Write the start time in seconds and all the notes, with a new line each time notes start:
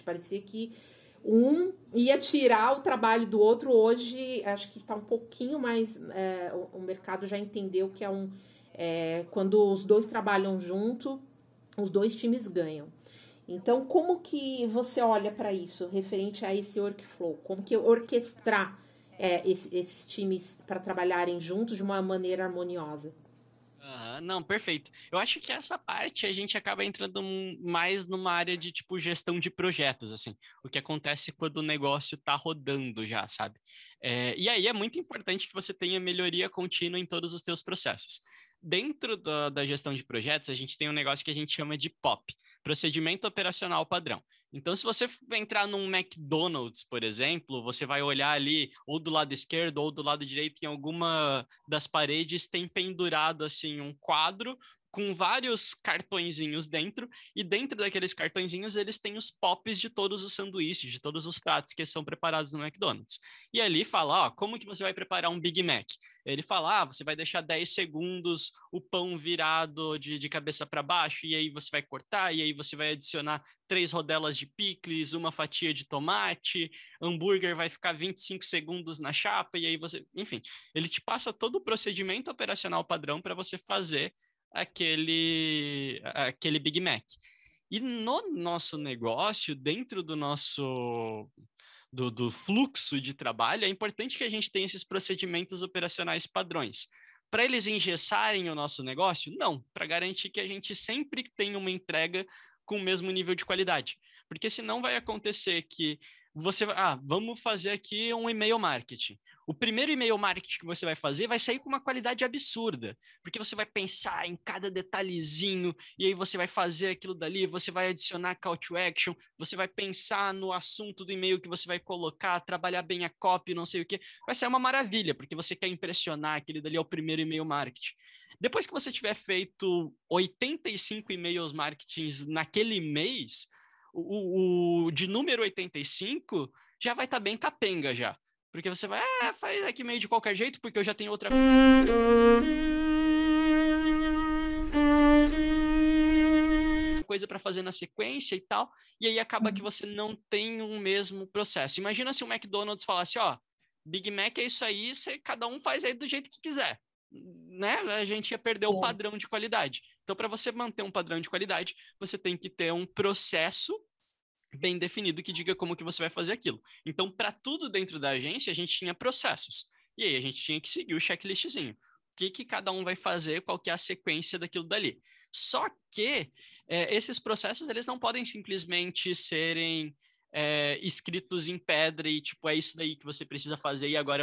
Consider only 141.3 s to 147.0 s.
141.30 C4
141.87 A#3
142.41 D#4
144.73 D4
145.31 D#4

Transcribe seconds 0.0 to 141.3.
Parecia que um ia tirar o trabalho do outro. Hoje, acho que está um pouquinho mais. É, o, o, mercado já entendeu que é um. É, quando os dois trabalham junto, os dois times ganham. Então, como que você olha para isso, referente a esse workflow? Como que orquestrar é, esse, esses times para trabalharem juntos de uma maneira harmoniosa? Uhum, não, perfeito. Eu acho que essa parte a gente acaba entrando mais numa área de tipo gestão de projetos, assim, o que acontece quando o negócio está rodando já, sabe? É, e aí é muito importante que você tenha melhoria contínua em todos os teus processos dentro da, da, gestão de projetos, a gente tem um negócio que a gente chama de POP, Procedimento Operacional Padrão. Então, se você entrar num McDonald's, por exemplo, você vai olhar ali, ou do lado esquerdo ou do lado direito, em alguma das paredes tem pendurado assim um quadro com vários cartõezinhos dentro, e dentro daqueles cartõezinhos eles têm os pops de todos os sanduíches, de todos os pratos que são preparados no McDonald's. E ali fala, ó, como que você vai preparar um Big Mac? Ele fala, ah, você vai deixar 10 segundos o pão virado de, de cabeça para baixo, e aí você vai cortar, e aí você vai adicionar três rodelas de picles, uma fatia de tomate, hambúrguer vai ficar 25 segundos na chapa, e aí você, enfim, ele te passa todo o procedimento operacional padrão para você fazer aquele, aquele Big Mac. E no nosso negócio, dentro do nosso do, do, fluxo de trabalho, é importante que a gente tenha esses procedimentos operacionais padrões. Para eles engessarem o nosso negócio? Não, para garantir que a gente sempre tenha uma entrega com o mesmo nível de qualidade. Porque senão vai acontecer que você ah, vamos fazer aqui um e-mail marketing. O primeiro e-mail marketing que você vai fazer vai sair com uma qualidade absurda, porque você vai pensar em cada detalhezinho e aí você vai fazer aquilo dali, você vai adicionar call to action, você vai pensar no assunto do e-mail que você vai colocar, trabalhar bem a copy, não sei o que. Vai ser uma maravilha, porque você quer impressionar, aquele dali é o primeiro e-mail marketing. Depois que você tiver feito 85 e-mails marketings naquele mês, o, o, de número 85 já vai estar tá bem capenga já. Porque você vai, ah, faz aqui meio de qualquer jeito, porque eu já tenho outra